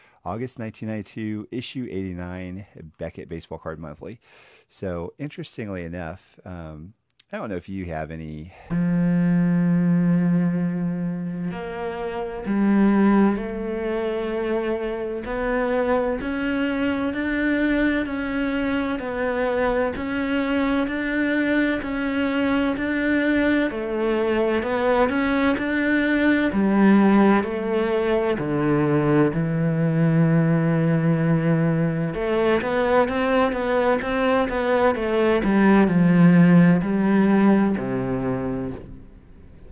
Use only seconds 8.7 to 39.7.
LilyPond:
\new Staff \with { instrumentName = "cello" } { \time 4/4 \tempo 4 = 64 f2. ais4 | g4 a2 b4 | cis'4 d'4 cis'4 b4 | cis'4 d'4 cis'4 d'4 |
a4 b8 cis'8 d'4 g4 | a4 d4 e2~ | e4 a8 b8 c'8 b8 c'8 b8 | a8 g8 f4 g4 c4 | }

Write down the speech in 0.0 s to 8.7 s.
August 1992, issue 89, Beckett Baseball Card Monthly. So, interestingly enough, um, I don't know if you have any